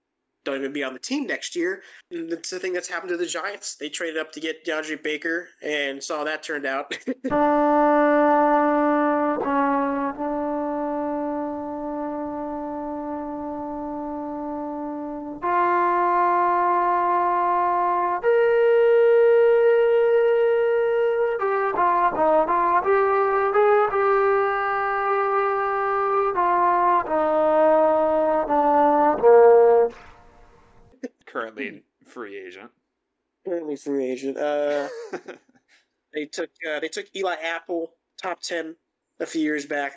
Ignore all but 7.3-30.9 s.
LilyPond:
\new Staff \with { instrumentName = "trombone" } { \time 4/4 \tempo 4 = 85 d'2. cis'4 | d'1~ | d'2.~ d'8 f'8~ | f'2.~ f'8 ais'8~ |
ais'1 | g'8 f'8 dis'8 f'8 g'4 gis'8 g'8~ | g'2. f'4 | dis'2 d'4 ais4 | }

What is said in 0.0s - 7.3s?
don't even be on the team next year. And that's the thing that's happened to the Giants. They traded up to get DeAndre Baker and saw that turned out.